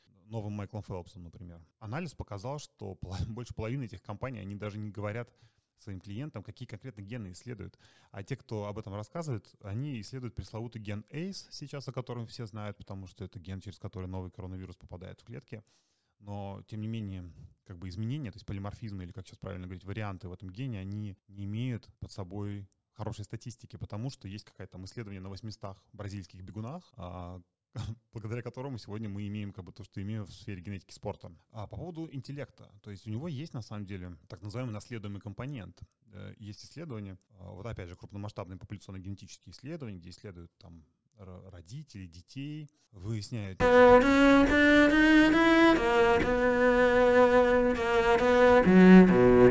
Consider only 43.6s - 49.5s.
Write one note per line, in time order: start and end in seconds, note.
43.60 44.01 B3
44.01 44.45 C#4
44.50 44.90 D4
44.90 45.32 D#4
45.32 45.76 E4
45.76 46.20 A#3
46.22 47.75 B3
47.75 48.19 A#3
48.19 48.62 B3
48.65 49.09 F#3
49.10 49.51 B2